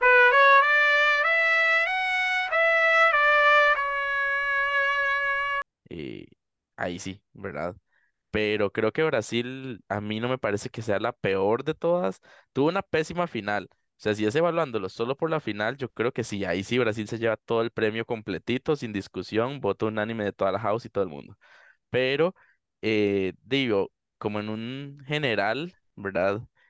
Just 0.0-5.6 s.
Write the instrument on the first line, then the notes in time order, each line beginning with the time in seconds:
trumpet
0.01 B4
0.31 C#5
0.61 D5
1.24 E5
1.86 F#5
2.51 E5
3.12 D5
3.75 C#5